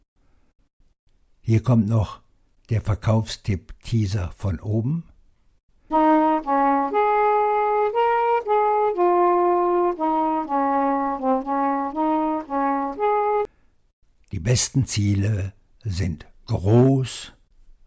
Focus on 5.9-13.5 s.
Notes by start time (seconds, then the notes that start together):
5.90 D#4
6.43 C#4
6.91 G#4
7.92 A#4
8.45 G#4
8.93 F4
9.96 D#4
10.45 C#4
11.19 C4
11.42 C#4
11.92 D#4
12.45 C#4
12.96 G#4